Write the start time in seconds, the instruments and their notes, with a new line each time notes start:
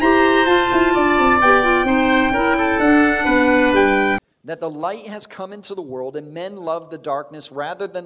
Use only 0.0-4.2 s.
0.00 tuba E4, clarinet G4, oboe C5, trumpet A#5
0.45 clarinet F4, tuba F4, trumpet A5
0.71 tuba E4
0.94 tuba D4, oboe D5
1.18 tuba C4
1.41 tuba B3, clarinet G4, trumpet G5
1.63 clarinet F4
1.83 tuba C4, clarinet D#4, oboe C5
2.31 tuba C#4, clarinet E4, oboe A#4
2.58 oboe A4
2.79 tuba D4, clarinet D4, trumpet F#5
3.24 tuba B3, oboe B4
3.72 tuba G3, trumpet G5